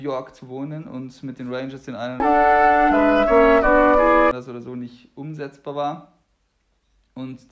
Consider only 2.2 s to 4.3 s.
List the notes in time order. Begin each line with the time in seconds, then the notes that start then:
2.20 D4 A4 F#5
2.90 G#3 B4 E5
3.26 A#3 C#4 C#5
3.61 B3 D4 F#4 D5
3.97 E4 G#4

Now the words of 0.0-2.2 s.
York zu wohnen und mit den Rangers den einen